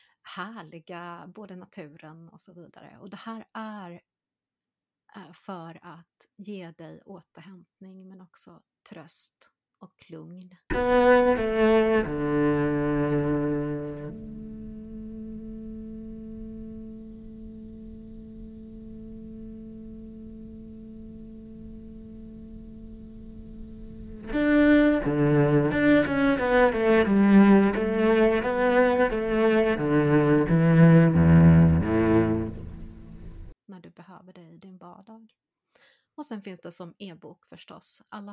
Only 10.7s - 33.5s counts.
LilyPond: \new Staff \with { instrumentName = "cello" } { \time 4/4 \tempo 4 = 88 b4 a4 d2~ | d4 a2.~ | a1~ | a1~ |
a1 | d'4 d4 d'8 cis'8 b8 a8 | g4 a4 b4 a4 | d4 e4 e,4 a,4 | }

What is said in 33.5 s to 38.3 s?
när du behöver det i din vardag. Och sen finns det som e-bok förstås. Alla